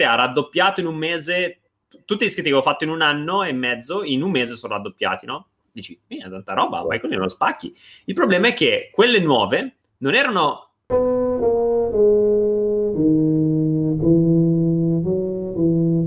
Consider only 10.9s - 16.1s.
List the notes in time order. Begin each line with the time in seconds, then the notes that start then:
10.90 B3
11.41 A#3
11.92 G#3
12.94 D#3
14.01 E3
15.04 F#3
15.56 E3